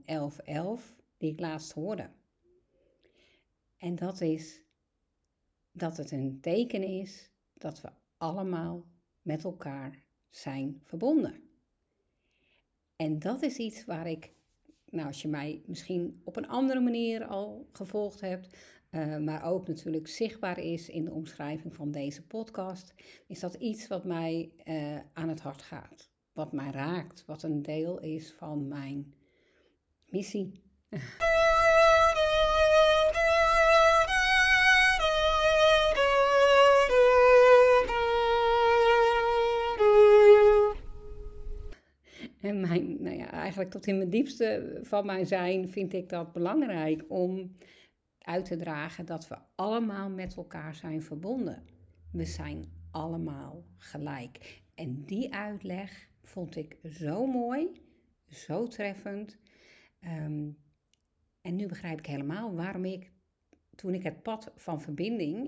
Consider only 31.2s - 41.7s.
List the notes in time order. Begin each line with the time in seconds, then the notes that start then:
31.20 E5
32.14 D#5
33.14 E5
34.07 F#5
34.99 D#5
35.95 C#5
36.89 B4
37.87 A#4
39.77 G#4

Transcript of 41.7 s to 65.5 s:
en mijn, nou ja, eigenlijk tot in mijn diepste van mijn zijn vind ik dat belangrijk om uit te dragen dat we allemaal met elkaar zijn verbonden. We zijn allemaal gelijk. En die uitleg vond ik zo mooi, zo treffend. Um, En nu begrijp ik helemaal waarom ik, toen ik het pad van verbinding,